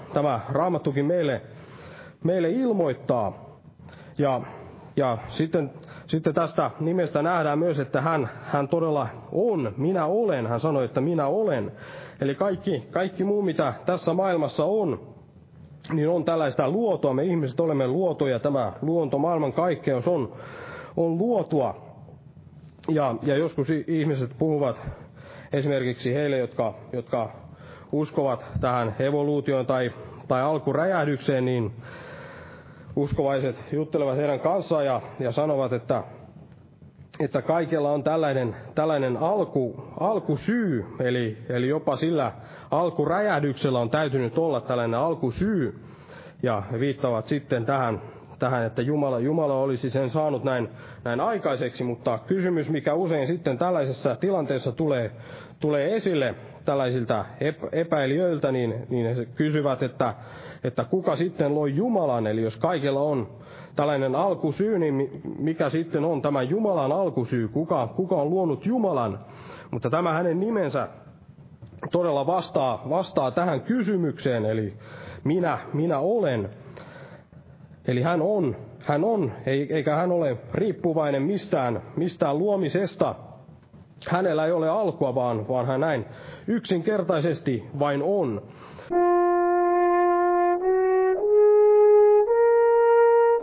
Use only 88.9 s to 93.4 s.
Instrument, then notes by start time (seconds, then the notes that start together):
horn
88.91 F4
90.60 F#4
91.18 G#4
92.27 A#4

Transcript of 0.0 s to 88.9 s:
tämä raamattukin meille, meille ilmoittaa. Ja, ja sitten, sitten tästä nimestä nähdään myös, että hän, hän todella on, minä olen. Hän sanoi, että minä olen. Eli kaikki, kaikki muu, mitä tässä maailmassa on, niin on tällaista luotua. Me ihmiset olemme luotuja. Tämä luonto, maailman kaikkeus on, on luotua. Ja, ja joskus ihmiset puhuvat esimerkiksi heille, jotka, jotka uskovat tähän evoluutioon tai, tai alkuräjähdykseen, niin uskovaiset juttelevat heidän kanssaan ja, ja sanovat, että, että kaikella on tällainen, tällainen alku, alkusyy, eli, eli jopa sillä alkuräjähdyksellä on täytynyt olla tällainen alkusyy, ja viittavat sitten tähän, tähän että Jumala, Jumala olisi sen saanut näin, näin aikaiseksi, mutta kysymys, mikä usein sitten tällaisessa tilanteessa tulee, tulee esille tällaisilta epäilijöiltä, niin, niin he kysyvät, että, että kuka sitten loi Jumalan, eli jos kaikilla on tällainen alkusyy, niin mikä sitten on tämä Jumalan alkusyy, kuka, kuka on luonut Jumalan, mutta tämä hänen nimensä todella vastaa, vastaa tähän kysymykseen, eli minä, minä olen. Eli hän on, hän on, eikä hän ole riippuvainen mistään, mistään luomisesta. Hänellä ei ole alkua, vaan, vaan hän näin yksinkertaisesti vain on.